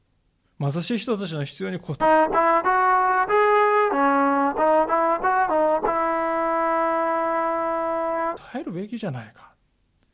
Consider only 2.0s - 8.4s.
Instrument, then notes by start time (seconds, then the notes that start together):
trombone
2.00 D#4
2.33 E4
2.64 F#4
3.28 G#4
3.91 C#4
4.57 D#4
4.88 E4
5.22 F#4
5.49 D#4
5.86 E4